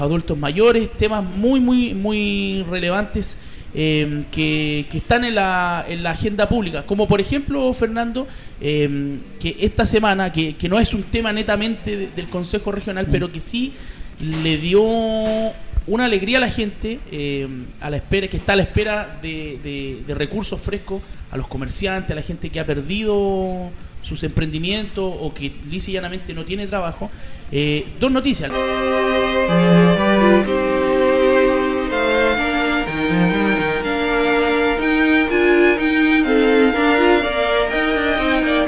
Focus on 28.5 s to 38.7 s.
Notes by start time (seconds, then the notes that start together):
28.50 C4 G4 C5 D#5
29.47 F3 G#4 D5
29.95 G3 G4 B4
30.20 F4
30.44 C4 D#4 G4 C5
31.87 A3 C5 F5
32.37 A#3 D4 A#4
32.86 D#3 D#4 G5
33.09 F3
33.31 G3
33.59 D#3
33.81 A#3 D4 F5
34.77 D#4 G5
35.29 D4 F4 G#5
35.76 D#4 G5
36.23 C4 A4 F5
36.73 D4 A#4
36.97 F4
37.21 A#3 A#4 D5
37.69 D#4 D#5 G5
37.95 D4
38.17 C4 D#4
38.42 A#3 D5